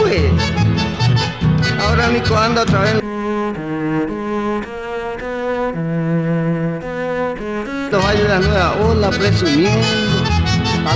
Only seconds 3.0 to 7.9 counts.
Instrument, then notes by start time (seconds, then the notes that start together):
cello
3.00 G#3
3.56 D#3
4.08 G#3
4.64 A#3
5.20 B3
5.73 E3
6.81 B3
7.38 G#3
7.65 C#4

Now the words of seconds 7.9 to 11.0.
los bailes de la nueva ola presumiendo. A